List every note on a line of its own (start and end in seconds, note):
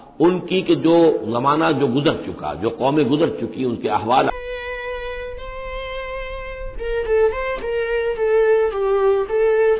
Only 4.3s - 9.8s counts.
4.30 5.37 B4
5.37 6.75 C5
6.79 7.05 A#4
7.05 7.32 A4
7.32 7.59 C5
7.62 8.16 A#4
8.16 8.71 A4
8.71 9.26 G4
9.28 9.80 A4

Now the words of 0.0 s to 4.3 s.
ان کی کہ جو زمانہ جو گزر چکا، جو قومیں گزر چکی، ان کے احوال